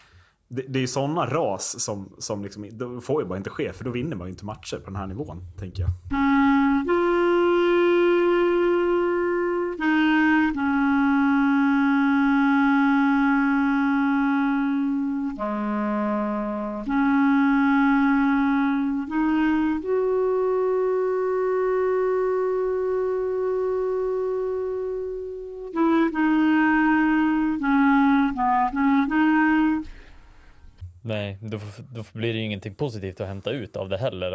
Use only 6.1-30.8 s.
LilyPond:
\new Staff \with { instrumentName = "clarinet" } { \time 4/4 \tempo 4 = 81 cis'4 f'2.~ | f'4 dis'4 cis'2~ | cis'1~ | cis'8 gis2 cis'4.~ |
cis'4. dis'4 fis'4.~ | fis'1~ | fis'2~ fis'8 e'8 dis'4~ | dis'4 cis'4 b8 cis'8 dis'4 | }